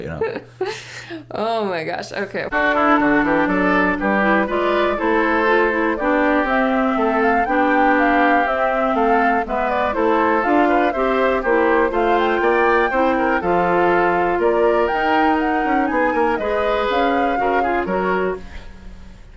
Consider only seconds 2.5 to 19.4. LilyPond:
<<
  \new Staff \with { instrumentName = "flute" } { \time 4/4 \tempo 4 = 121 a'2 d''4 b'4 | d''4 c''2 d''4 | e''4. f''8 g''4 f''4 | e''4 f''4 e''8 d''8 c''4 |
f''4 e''4 c''4 f''8 g''8~ | g''2 f''2 | d''4 g''4 fis''4 gis''4 | dis''4 f''2 cis''4 | }
  \new Staff \with { instrumentName = "oboe" } { \time 4/4 fis'8 e'8 fis'8 g'8 a'4 g'4 | b'4 a'2 g'4~ | g'4 a'4 g'2~ | g'4 a'4 b'4 a'4~ |
a'8 b'8 c''4 g'4 c''4 | d''4 c''8 ais'8 a'2 | ais'2. gis'8 ais'8 | b'2 ais'8 gis'8 ais'4 | }
  \new Staff \with { instrumentName = "clarinet" } { \time 4/4 d'2.~ d'8 e'8 | f'4 e'4 f'8 e'8 d'4 | c'2 d'2 | c'2 b4 e'4 |
f'4 g'4 e'4 f'4~ | f'4 e'4 f'2~ | f'4 dis'2. | gis'2 fis'8 f'8 fis'4 | }
  \new Staff \with { instrumentName = "bassoon" } { \time 4/4 d'4 d8 e8 fis4 g4 | gis4 a2 b4 | c'4 a4 b2 | c'4 a4 gis4 a4 |
d'4 c'4 ais4 a4 | ais4 c'4 f2 | ais4 dis'4. cis'8 b8 ais8 | gis4 cis'4 cis4 fis4 | }
>>